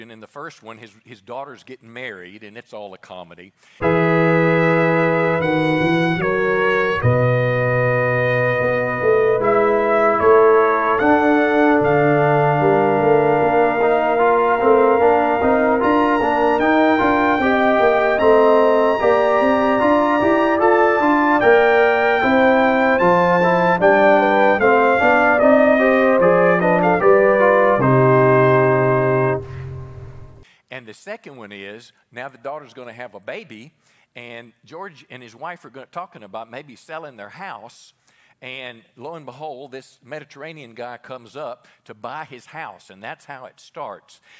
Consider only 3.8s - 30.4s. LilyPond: <<
  \new Staff \with { instrumentName = "trumpet" } { \time 4/4 \tempo 4 = 75 e''2 fis''4 cis''4 | dis''2. e''4 | cis''4 fis''4 f''2~ | f''2. ais''4 |
g''2 ais''2~ | ais''4 a''4 g''2 | a''4 g''4 f''4 dis''4 | d''8 dis''16 f''16 d''4 c''2 | }
  \new Staff \with { instrumentName = "horn" } { \time 4/4 b'2. ais'4 | b'1 | a'2. ais'4~ | ais'1~ |
ais'4 dis''2 d''4~ | d''2. c''4~ | c''4 d''8 b'8 c''8 d''4 c''8~ | c''8 b'16 a'16 b'4 g'2 | }
  \new Staff \with { instrumentName = "trombone" } { \time 4/4 gis'2 fis'2~ | fis'2. e'4~ | e'4 d'2.~ | d'8 dis'8 f'8 c'8 d'8 dis'8 f'8 d'8 |
dis'8 f'8 g'4 c'4 g'4 | f'8 g'8 a'8 f'8 ais'4 e'4 | f'8 e'8 d'4 c'8 d'8 dis'8 g'8 | gis'8 d'8 g'8 f'8 dis'2 | }
  \new Staff \with { instrumentName = "tuba" } { \time 4/4 e2 dis8 e8 fis4 | b,2 b8 a8 gis4 | a4 d'4 d4 g8 a8 | ais4. a8 ais8 c'8 d'8 ais8 |
dis'8 d'8 c'8 ais8 a4 ais8 c'8 | d'8 e'8 f'8 d'8 ais4 c'4 | f4 g4 a8 b8 c'4 | f4 g4 c2 | }
>>